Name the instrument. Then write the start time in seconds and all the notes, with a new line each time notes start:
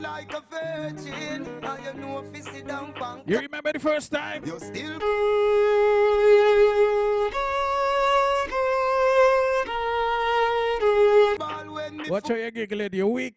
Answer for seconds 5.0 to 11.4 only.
violin
5.00 G#4
7.32 C#5
8.50 C5
9.66 A#4
10.80 G#4